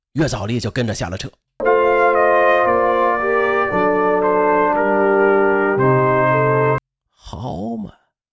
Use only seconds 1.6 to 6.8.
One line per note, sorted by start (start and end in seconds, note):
1.60 2.64 A3
1.60 3.19 F4
1.60 3.15 C5
1.60 2.14 F5
2.14 2.66 D#5
2.65 3.68 A#3
2.65 4.21 D5
3.16 3.70 G4
3.16 3.68 A#4
3.69 4.73 F#3
3.69 5.77 D4
3.69 4.72 A4
4.22 4.74 C5
4.72 5.76 G3
4.72 6.27 G4
4.72 5.78 A#4
5.76 6.78 C3
5.76 6.78 D#4
5.76 6.78 C5
6.30 6.78 A4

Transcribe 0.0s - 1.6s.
岳早丽就跟着下了车。